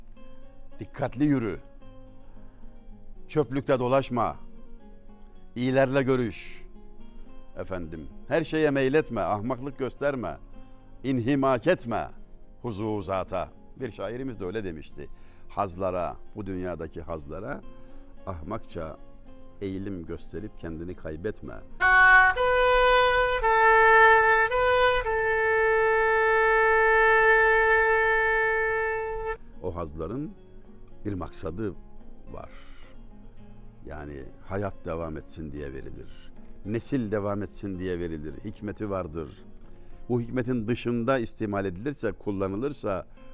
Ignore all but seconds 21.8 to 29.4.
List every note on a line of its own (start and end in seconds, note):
21.80 22.33 F#4
22.36 23.41 B4
23.41 24.50 A4
24.50 25.04 B4
25.04 29.36 A4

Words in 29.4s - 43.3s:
O hazların bir maksadı var. Yani hayat devam etsin diye verilir. Nesil devam etsin diye verilir. Hikmeti vardır. Bu hikmetin dışında istimal edilirse, kullanılırsa,